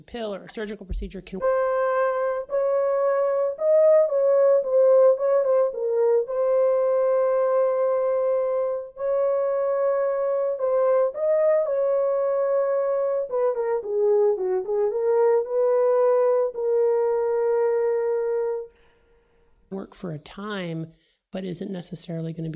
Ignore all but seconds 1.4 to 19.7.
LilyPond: \new Staff \with { instrumentName = "horn" } { \time 4/4 \tempo 4 = 111 c''2 cis''2 | dis''4 cis''4 c''4 cis''8 c''8 | ais'4 c''2.~ | c''2 cis''2~ |
cis''4 c''4 dis''4 cis''4~ | cis''2 b'8 ais'8 gis'4 | fis'8 gis'8 ais'4 b'2 | ais'1 | }